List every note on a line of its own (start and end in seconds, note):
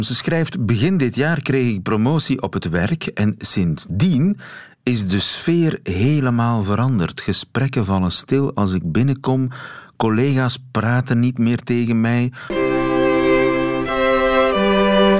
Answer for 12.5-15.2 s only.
12.50 13.88 C3
12.50 13.87 E4
12.50 13.87 G4
12.50 13.83 C5
13.85 14.54 C4
13.85 15.19 G4
13.85 14.53 C5
13.85 14.51 E5
14.51 15.19 G3
14.51 15.19 B4
14.51 15.18 D5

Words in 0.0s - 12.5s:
Ze schrijft: Begin dit jaar kreeg ik promotie op het werk en sindsdien is de sfeer helemaal veranderd. Gesprekken vallen stil als ik binnenkom. Collega's praten niet meer tegen mij.